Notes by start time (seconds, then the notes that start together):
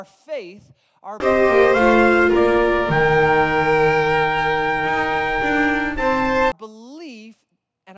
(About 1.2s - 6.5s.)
1.20 C4 G4 C5 D#5
1.48 A#3
1.73 A3 F4 F5
2.28 A#3 A#4
2.35 D5
2.89 D#3 D#4 G5
4.84 D#4
5.41 D4
5.96 C4 C5 A5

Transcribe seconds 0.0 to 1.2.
faith, our